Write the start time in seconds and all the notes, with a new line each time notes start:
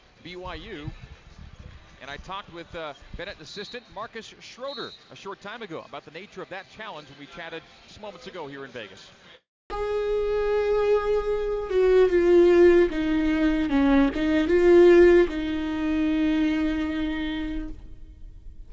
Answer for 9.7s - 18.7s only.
9.70 G#4
11.70 F#4
12.09 F4
12.90 D#4
13.69 C#4
14.14 D#4
14.47 F4
15.28 D#4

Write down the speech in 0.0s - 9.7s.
BYU and I talked with uh, Bennett assistant Marcus Schroeder a short time ago about the nature of that challenge when we chatted just moments ago here in Vegas.